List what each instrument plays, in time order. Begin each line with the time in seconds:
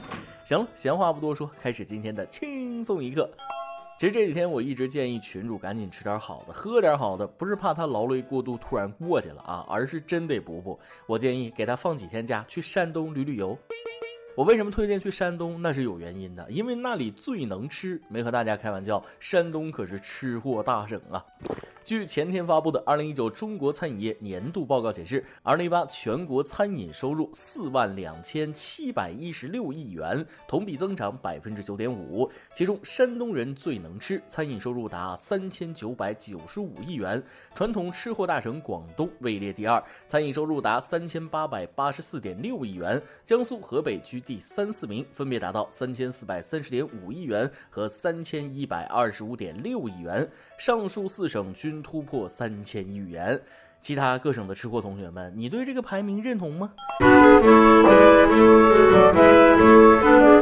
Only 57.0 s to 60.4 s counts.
57.00 double bass B3, clarinet D4 F#4, flute B4
57.20 clarinet G#4
57.41 double bass A3, clarinet E4 A4, flute C#5
57.84 double bass G#3, clarinet B4, flute D5
58.29 double bass A3, clarinet A4, flute C#5
58.70 double bass G#3, clarinet F#4
58.92 double bass F#3, flute D5
59.12 double bass G#3, clarinet E4 B4, flute E5
59.56 double bass A3, clarinet A4, flute C#5
60.01 double bass B3, clarinet D4, flute B4
60.19 clarinet G#4, flute D5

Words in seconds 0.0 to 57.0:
行了， 闲话不多说，开始今天的轻松一刻。其实这几天我一直建议群主赶紧吃点好的，喝点好的，不是怕他劳累过度突然过去了啊，而是真得补补。我建议给他放几天假，去山东旅旅游。我为什么推荐去山东？那是有原因的，因为那里最能吃。没和大家开玩笑，山东可是吃货大省啊。据前天发布的《二零一九中国餐饮业年度报告》显示，二零一八全国餐饮收入四万两千七百一十六亿元，同比增长百分之九点五。其中，山东人最能吃，餐饮收入达三千九百九十五亿元，传统吃货大省广东位列第二，餐饮收入达三千八百八十四点六亿元。江苏、河北居第三、四名，分别达到三千四百三十点五亿元和三千一百二十五点六亿元。上述四省均。突破三千亿元，其他各省的吃货同学们，你对这个排名认同吗？